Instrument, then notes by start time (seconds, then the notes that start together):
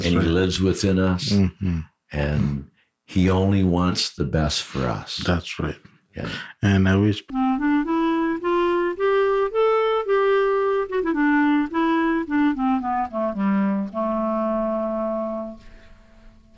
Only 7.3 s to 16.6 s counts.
clarinet
7.30 C4
7.58 D4
7.84 E4
8.40 F4
8.96 G4
9.51 A4
10.05 G4
10.89 F#4
11.03 E4
11.13 D4
11.70 E4
12.27 D4
12.54 C4
12.80 B3
13.10 A3
13.33 G3
13.92 A3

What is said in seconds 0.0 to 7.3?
and right. he lives within us Mhm. and he only wants the best for us That's right. Yeah And I wish